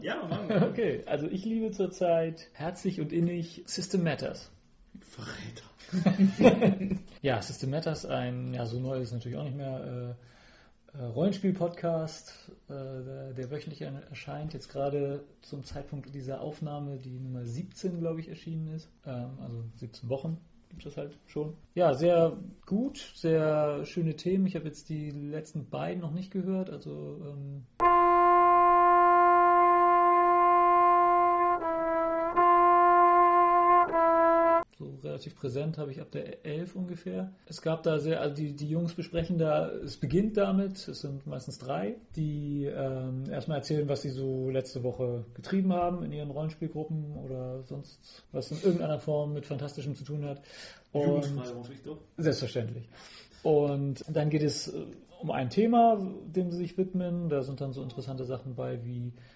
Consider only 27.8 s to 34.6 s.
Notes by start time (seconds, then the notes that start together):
27.80 F4
31.60 E4
32.35 F4
33.88 E4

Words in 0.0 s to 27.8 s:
Ja, machen wir. Okay, also ich liebe zurzeit herzlich und innig System Matters. Verräter. Ja, System Matters, ein, ja, so neu ist es natürlich auch nicht mehr, äh, äh, Rollenspiel-Podcast, äh, der, wöchentlich er- erscheint, jetzt gerade zum Zeitpunkt dieser Aufnahme, die Nummer 17, glaube ich, erschienen ist, ähm, also 17 Wochen gibt es halt schon. Ja, sehr gut, sehr schöne Themen. Ich habe jetzt die letzten beiden noch nicht gehört, also ähm,